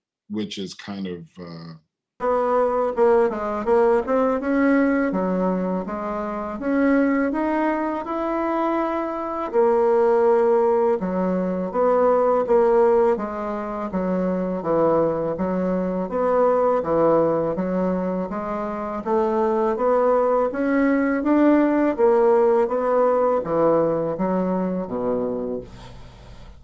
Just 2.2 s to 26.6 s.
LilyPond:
\new Staff \with { instrumentName = "bassoon" } { \time 4/4 \tempo 4 = 82 b4 ais8 gis8 ais8 c'8 cis'4 | fis4 gis4 cis'4 dis'4 | e'2 ais2 | fis4 b4 ais4 gis4 |
fis4 e4 fis4 b4 | e4 fis4 gis4 a4 | b4 cis'4 d'4 ais4 | b4 e4 fis4 b,4 | }